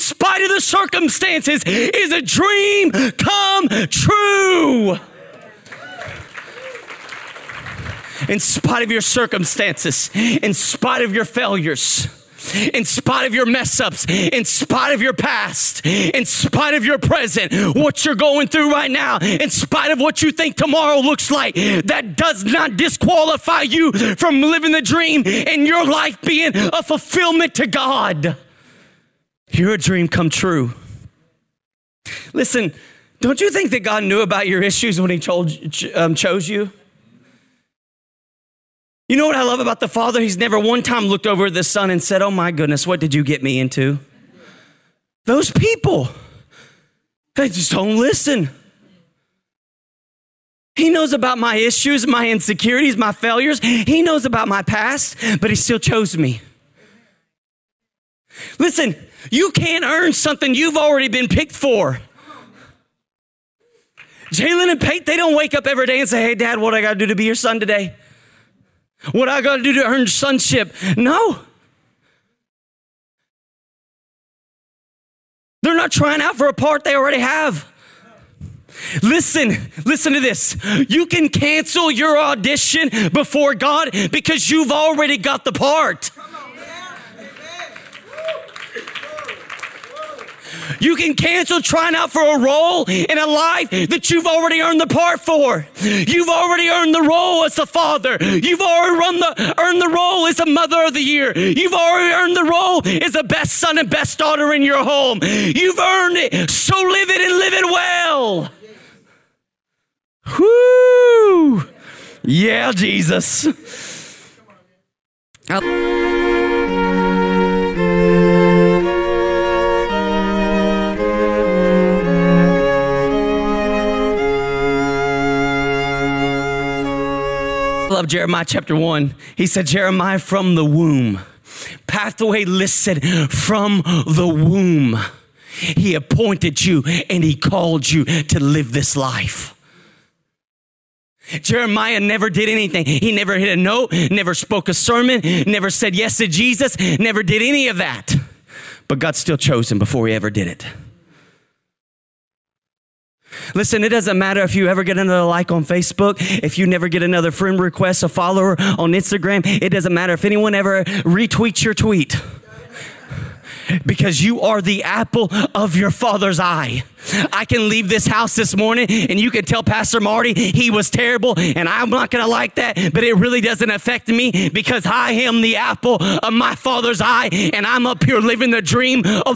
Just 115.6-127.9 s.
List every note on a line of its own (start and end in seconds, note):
115.60 116.66 A#3
115.60 117.75 C#4
115.60 116.66 F4
115.60 117.75 A#4
116.66 117.73 F#3
116.66 117.75 A#4
117.74 118.81 F3
117.74 119.89 F4
117.74 118.80 A4
117.74 118.83 C5
118.80 119.88 A#3
118.80 120.94 A#4
118.80 119.88 C#5
119.88 120.95 G3
119.88 122.04 D#4
119.88 120.95 D#5
120.95 121.45 G#3
120.95 127.89 G#4
120.95 122.04 C5
121.45 121.99 F#3
122.02 122.56 F3
122.02 123.61 C#4
122.02 123.10 C#5
122.59 123.10 C#3
123.10 124.17 G#3
123.10 124.16 D#5
123.61 124.15 C4
124.16 127.89 C#3
124.16 127.89 C#4
124.16 126.83 F5
126.83 127.89 C#5